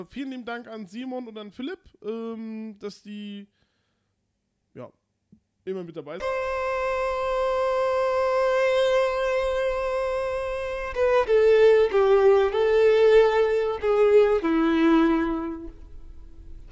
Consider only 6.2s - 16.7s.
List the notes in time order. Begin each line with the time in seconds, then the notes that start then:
6.20 C5
10.95 B4
11.26 A4
11.91 G4
12.52 A4
13.81 G#4
14.42 E4